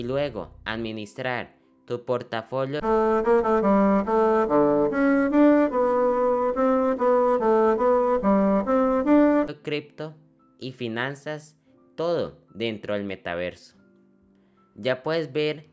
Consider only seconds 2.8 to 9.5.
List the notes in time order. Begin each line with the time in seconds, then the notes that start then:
2.82 A3
3.23 A#3
3.42 A3
3.61 G3
4.05 A3
4.48 D3
4.90 C#4
5.31 D4
5.70 B3
6.54 C4
6.98 B3
7.39 A3
7.77 B3
8.22 G3
8.65 C4
9.04 D4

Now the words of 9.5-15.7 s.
de cripto y finanzas, todo dentro del metaverso. Ya puedes ver